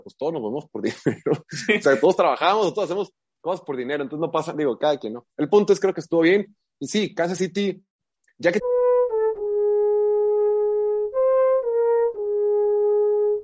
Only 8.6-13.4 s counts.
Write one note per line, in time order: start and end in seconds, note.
8.60 9.09 B4
9.09 9.35 A4
9.36 11.12 G#4
11.12 11.63 C5
11.63 12.13 A#4
12.14 13.41 G#4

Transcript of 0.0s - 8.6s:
pues todos nos vamos por dinero. o sea, todos trabajamos, todos hacemos cosas por dinero, entonces no pasa, digo, cada quien, ¿no? El punto es, creo que estuvo bien. Y sí, Kansas City, ya que